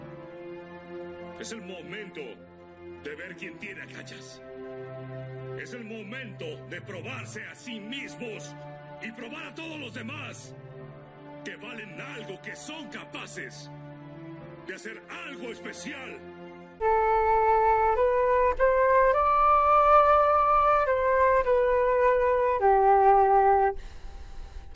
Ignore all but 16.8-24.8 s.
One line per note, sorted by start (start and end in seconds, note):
16.80 17.95 A4
17.95 18.53 B4
18.58 19.13 C5
19.13 20.86 D5
20.86 21.44 C5
21.44 22.60 B4
22.60 23.75 G4